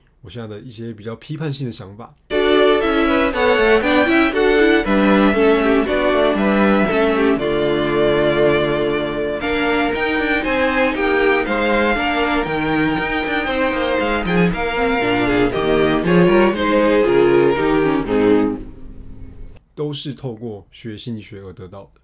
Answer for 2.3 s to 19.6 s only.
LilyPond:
<<
  \new Staff \with { instrumentName = "violin" } { \time 4/4 \tempo 4 = 118 d''4 e''4 fis''4 g''4 | fis''4 e''2 d''4 | e''2 d''2~ | d''2 f''4 g''4 |
gis''4 g''4 f''2 | g''2. f''8 g''16 gis''16 | f''2 dis''4 cis''4 | c''4 ais'2 gis'4 | }
  \new Staff \with { instrumentName = "violin" } { \time 4/4 a'4. b'8 cis''4 d''8 e''8 | a'4 b'4 a'8 g'8 fis'4 | b'4 a'8 g'8 f'2~ | f'2 ais'2 |
c''4 g'4 c''4 ais'4~ | ais'2 c''4. gis'8 | ais'4. gis'8 g'4 gis'8 ais'8 | c''8 gis'4. g'4 dis'4 | }
  \new Staff \with { instrumentName = "viola" } { \time 4/4 fis'4 e'4 a'4 d'8 e'8 | fis'8 e'8 d'4 cis'4 d'4~ | d'4 cis'4 a2~ | a2 d'4 dis'4~ |
dis'2. d'4 | dis'1~ | dis'8 c'8 d'4 ais4 f'4 | dis'4 f'4 dis'8 cis'8 c'4 | }
  \new Staff \with { instrumentName = "cello" } { \time 4/4 d'4 cis'4 b8 a8 b8 cis'8 | d'4 g4 a4 b8 a8 | g4 a4 d2~ | d2 ais4 dis'8 d'8 |
c'4 ais4 gis4 ais4 | dis4 dis'8 d'8 c'8 ais8 gis8 f8 | ais4 ais,4 dis4 f8 g8 | gis4 cis4 dis4 gis,4 | }
>>